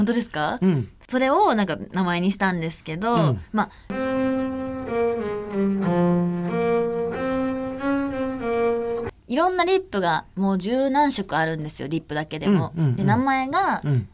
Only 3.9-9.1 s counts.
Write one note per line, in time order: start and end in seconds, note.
3.90 4.87 C4
4.87 5.19 A#3
5.19 5.51 G#3
5.51 5.83 G3
5.84 6.48 F3
6.48 7.13 A#3
7.15 7.79 C4
7.79 8.11 C#4
8.11 8.40 C4
8.40 9.04 A#3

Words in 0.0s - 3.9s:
本当ですか、うん。それをなんか名前にしたんですけど、うん。まあ、